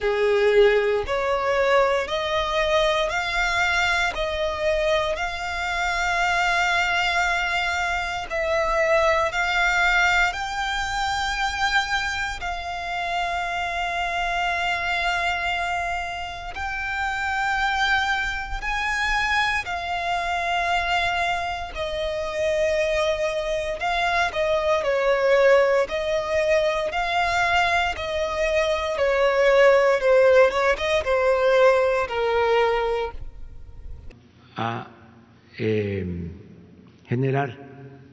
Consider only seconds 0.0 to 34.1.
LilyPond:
\new Staff \with { instrumentName = "violin" } { \time 4/4 \tempo 4 = 58 gis'4 cis''4 dis''4 f''4 | dis''4 f''2. | e''4 f''4 g''2 | f''1 |
g''2 gis''4 f''4~ | f''4 dis''2 f''8 dis''8 | cis''4 dis''4 f''4 dis''4 | cis''4 c''8 cis''16 dis''16 c''4 ais'4 | }